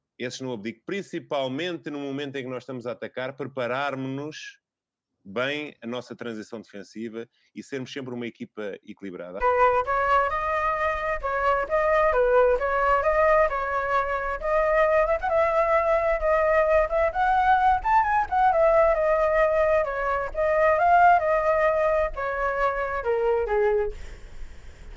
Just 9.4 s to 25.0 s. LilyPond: \new Staff \with { instrumentName = "flute" } { \time 4/4 \tempo 4 = 132 b'4 cis''4 dis''2 | cis''4 dis''4 b'4 cis''4 | dis''4 cis''2 dis''4~ | dis''8 e''16 fis''16 e''2 dis''4~ |
dis''8 e''8 fis''4. a''8 gis''8 fis''8 | e''4 dis''2 cis''4 | dis''4 f''4 dis''2 | cis''2 ais'4 gis'4 | }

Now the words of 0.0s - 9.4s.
Esses não abdico, principalmente no momento em que nós estamos a atacar, prepararmos-nos bem a nossa transição defensiva e sermos sempre uma equipa equilibrada.